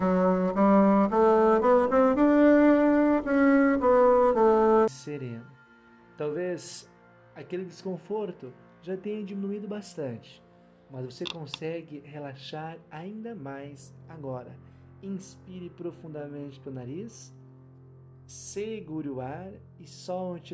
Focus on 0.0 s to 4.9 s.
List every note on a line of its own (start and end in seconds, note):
0.00 0.53 F#3
0.54 1.08 G3
1.10 1.60 A3
1.60 1.87 B3
1.90 2.15 C4
2.15 3.23 D4
3.24 3.78 C#4
3.80 4.33 B3
4.33 4.87 A3